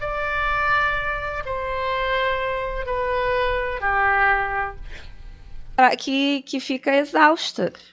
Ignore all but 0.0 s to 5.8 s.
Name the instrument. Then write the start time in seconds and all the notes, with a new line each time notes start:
oboe
0.00 D5
1.45 C5
2.86 B4
3.80 G4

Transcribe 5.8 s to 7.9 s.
que, que fica exausta.